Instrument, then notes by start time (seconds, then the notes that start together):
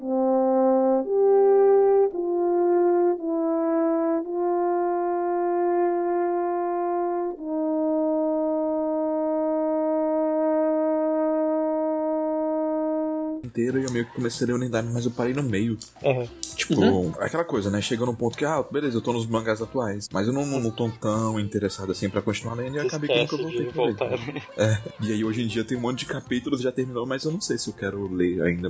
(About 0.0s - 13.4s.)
horn
0.00 C4
1.04 G4
2.13 F4
3.18 E4
4.24 F4
7.37 D#4